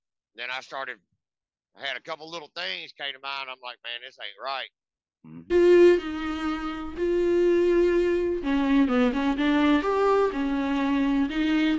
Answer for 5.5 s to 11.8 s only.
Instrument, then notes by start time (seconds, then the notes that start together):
viola
5.50 F4
5.98 D#4
6.97 F4
8.43 C#4
8.88 B3
9.12 C#4
9.37 D4
9.82 G4
10.32 C#4
11.29 D#4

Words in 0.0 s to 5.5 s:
then I started. I had a couple little things came to mind. I'm like, man, this ain't right.